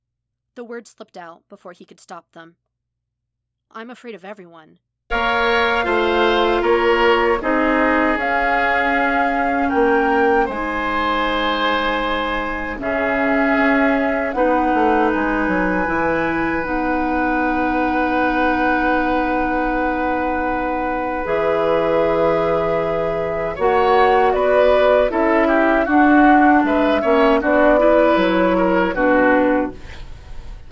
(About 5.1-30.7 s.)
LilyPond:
<<
  \new Staff \with { instrumentName = "flute" } { \time 4/4 \tempo 4 = 78 f''2 cis''4 dis''4 | f''2 g''4 gis''4~ | gis''2 e''2 | fis''4 gis''2 fis''4~ |
fis''1~ | fis''4 e''2. | fis''4 d''4 e''4 fis''4 | e''4 d''4 cis''4 b'4 | }
  \new Staff \with { instrumentName = "oboe" } { \time 4/4 cis''4 c''4 ais'4 gis'4~ | gis'2 ais'4 c''4~ | c''2 gis'2 | b'1~ |
b'1~ | b'1 | cis''4 b'4 a'8 g'8 fis'4 | b'8 cis''8 fis'8 b'4 ais'8 fis'4 | }
  \new Staff \with { instrumentName = "clarinet" } { \time 4/4 ais'4 f'2 dis'4 | cis'2. dis'4~ | dis'2 cis'2 | dis'2 e'4 dis'4~ |
dis'1~ | dis'4 gis'2. | fis'2 e'4 d'4~ | d'8 cis'8 d'8 e'4. d'4 | }
  \new Staff \with { instrumentName = "bassoon" } { \time 4/4 ais4 a4 ais4 c'4 | cis'2 ais4 gis4~ | gis2 cis4 cis'4 | b8 a8 gis8 fis8 e4 b4~ |
b1~ | b4 e2. | ais4 b4 cis'4 d'4 | gis8 ais8 b4 fis4 b,4 | }
>>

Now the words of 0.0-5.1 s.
The words slipped out before he could stop them. I'm afraid of everyone.